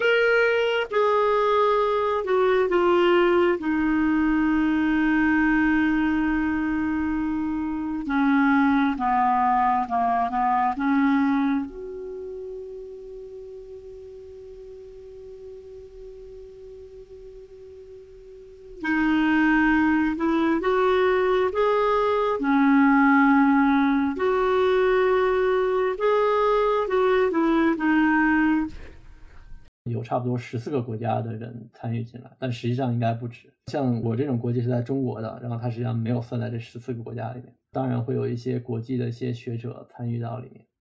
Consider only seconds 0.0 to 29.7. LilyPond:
\new Staff \with { instrumentName = "clarinet" } { \time 4/4 \tempo 4 = 67 ais'4 gis'4. fis'8 f'4 | dis'1~ | dis'4 cis'4 b4 ais8 b8 | cis'4 fis'2.~ |
fis'1~ | fis'4 dis'4. e'8 fis'4 | gis'4 cis'2 fis'4~ | fis'4 gis'4 fis'8 e'8 dis'4 | }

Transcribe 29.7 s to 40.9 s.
有差不多十四个国家的人参与进来，但实际上应该不止。像我这种国籍是在中国的，然后它实际上没有算在这十四个国家里面。当然会有一些国际的一些学者参与到里面。